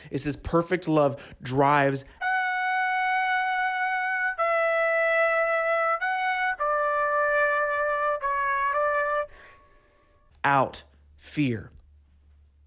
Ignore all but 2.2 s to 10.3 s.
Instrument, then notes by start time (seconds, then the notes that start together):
trumpet
2.20 F#5
4.37 E5
6.00 F#5
6.59 D5
8.21 C#5
8.73 D5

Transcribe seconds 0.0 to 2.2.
It says perfect love drives